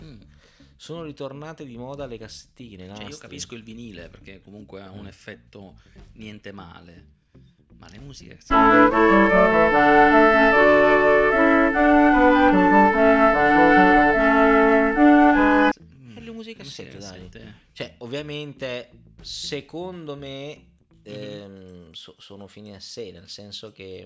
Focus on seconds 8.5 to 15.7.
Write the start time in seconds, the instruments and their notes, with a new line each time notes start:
8.50 bassoon A2, clarinet C#4, oboe E4, flute A4
8.69 clarinet D4, flute B4
8.90 bassoon A3, clarinet E4, oboe A4, flute C#5
9.09 bassoon G3
9.29 bassoon F#3, clarinet A3, flute D5
9.49 bassoon E3, flute E5
9.70 bassoon D3, clarinet D4, flute F#5
10.11 bassoon A3, flute E5
10.31 clarinet C#4
10.52 bassoon D3, clarinet F#4, flute D5
11.30 bassoon C#4, clarinet E4, flute E5
11.72 clarinet D4, bassoon D4, flute F#5
12.12 bassoon B3, oboe B4
12.34 flute G5
12.51 bassoon F#3, oboe A4, flute A5
12.70 bassoon G3
12.91 bassoon A3, clarinet C#4, flute E5
13.32 bassoon D3, clarinet D4, flute F#5
13.54 bassoon E3
13.75 bassoon F#3
13.94 bassoon D3
14.12 bassoon A3, clarinet C#4, flute E5
14.94 bassoon D4, clarinet D4, flute F#5
15.32 bassoon G#3, oboe B4, flute G#5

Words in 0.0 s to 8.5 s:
Mm. Sono ritornate di moda le cassettine. Cioè, io capisco il vinile perché comunque ha un effetto niente male. Ma le musiche.